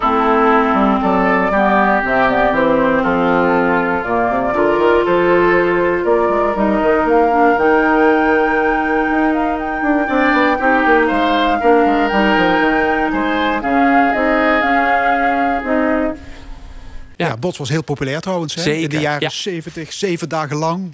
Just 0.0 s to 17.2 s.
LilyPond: <<
  \new Staff \with { instrumentName = "flute" } { \time 4/4 \tempo 4 = 119 a'2 d''2 | e''8 d''8 c''4 a'2 | d''2 c''2 | d''4 dis''4 f''4 g''4~ |
g''2~ g''8 f''8 g''4~ | g''2 f''2 | g''2 gis''4 f''4 | dis''4 f''2 dis''4 | }
  \new Staff \with { instrumentName = "oboe" } { \time 4/4 e'2 a'4 g'4~ | g'2 f'2~ | f'4 ais'4 a'2 | ais'1~ |
ais'1 | d''4 g'4 c''4 ais'4~ | ais'2 c''4 gis'4~ | gis'1 | }
  \new Staff \with { instrumentName = "clarinet" } { \time 4/4 c'2. b4 | c'8 b8 c'2. | ais4 f'2.~ | f'4 dis'4. d'8 dis'4~ |
dis'1 | d'4 dis'2 d'4 | dis'2. cis'4 | dis'4 cis'2 dis'4 | }
  \new Staff \with { instrumentName = "bassoon" } { \time 4/4 a4. g8 fis4 g4 | c4 e4 f2 | ais,8 c8 d8 dis8 f2 | ais8 gis8 g8 dis8 ais4 dis4~ |
dis2 dis'4. d'8 | c'8 b8 c'8 ais8 gis4 ais8 gis8 | g8 f8 dis4 gis4 cis4 | c'4 cis'2 c'4 | }
>>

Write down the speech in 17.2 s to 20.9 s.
Bots was heel populair trouwens. Hè? In de jaren ja. 70, zeven dagen lang.